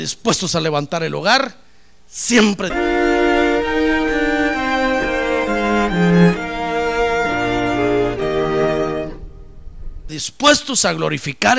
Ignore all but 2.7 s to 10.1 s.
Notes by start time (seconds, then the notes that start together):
2.70 D4 F4 A#4 F5
3.62 D#4 G5
4.10 D4
4.53 C4 C5
5.03 A#3
5.46 G#3 F5
5.89 F3 G#4 G5
6.14 G#5
6.33 A#3 F5
6.40 A#4
7.26 A#2 D4
7.74 G#4
8.16 D#3 A#3 G4 D#5